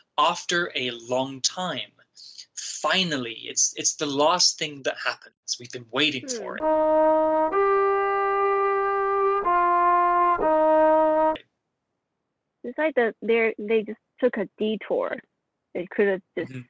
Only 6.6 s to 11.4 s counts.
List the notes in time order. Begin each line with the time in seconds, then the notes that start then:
6.60 D#4
7.52 G4
9.44 F4
10.41 D#4